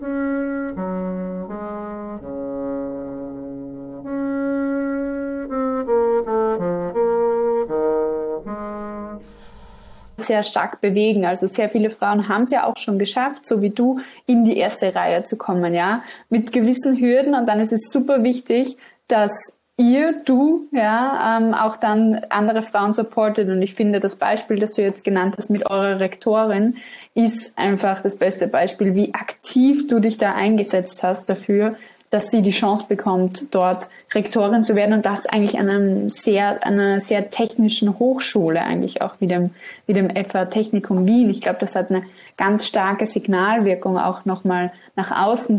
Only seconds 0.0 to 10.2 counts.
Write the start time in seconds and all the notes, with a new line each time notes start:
0.00 C#4
0.75 F#3
1.47 G#3
2.20 C#3
4.02 C#4
5.48 C4
5.86 A#3
6.25 A3
6.58 F3
6.92 A#3
7.67 D#3
8.45 G#3